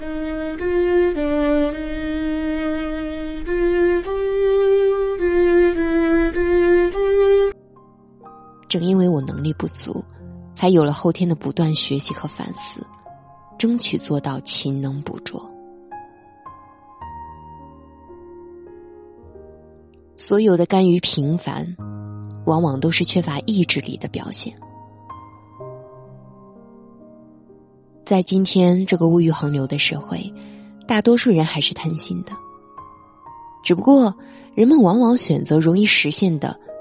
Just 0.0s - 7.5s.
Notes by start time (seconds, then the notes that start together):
0.00 D#4
0.59 F4
1.15 D4
1.72 D#4
3.46 F4
4.04 G4
5.19 F4
5.75 E4
6.33 F4
6.93 G4